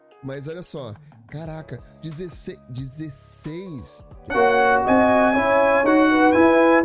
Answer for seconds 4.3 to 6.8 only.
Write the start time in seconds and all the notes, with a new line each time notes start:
4.30 A#3 F#4 C#5 F#5
4.84 C4 D#5 G#5
5.33 C#4 E4 C#5
5.83 D#4 F#4 F#5
6.11 B4
6.32 E4 G#5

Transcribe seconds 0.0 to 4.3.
Mas olha só, caraca, 16, 16,